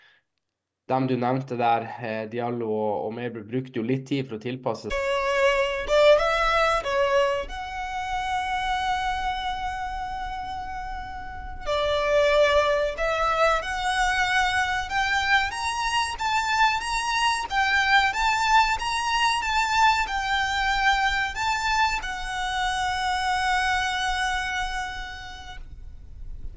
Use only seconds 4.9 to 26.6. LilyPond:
\new Staff \with { instrumentName = "violin" } { \time 4/4 \tempo 4 = 93 cis''4. d''8 e''4 cis''4 | fis''1~ | fis''2~ fis''8 d''4.~ | d''8 e''4 fis''2 g''8~ |
g''8 ais''4 a''4 ais''4 g''8~ | g''8 a''4 ais''4 a''4 g''8~ | g''4. a''4 fis''4.~ | fis''1 | }